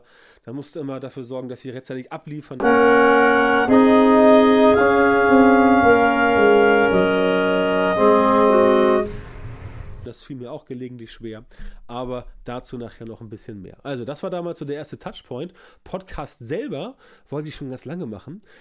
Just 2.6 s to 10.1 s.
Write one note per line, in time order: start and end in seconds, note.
2.60 3.67 A#3
2.60 3.67 C#4
2.60 3.67 A#4
2.60 3.68 F#5
3.67 4.74 C4
3.67 4.76 D#4
3.67 5.81 G#4
3.67 4.74 D#5
4.74 5.28 C#4
4.74 7.95 C#4
4.74 6.89 F5
5.28 5.81 C4
5.82 6.35 A#3
5.82 7.96 A#4
6.36 6.89 G#3
6.91 7.98 F#3
6.91 9.06 D#5
7.95 9.05 G#3
7.95 9.02 C4
7.95 8.49 G#4
8.49 9.02 F#4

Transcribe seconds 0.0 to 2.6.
Äh, äh dann musst du immer dafür sorgen, dass sie rechtzeitig abliefern.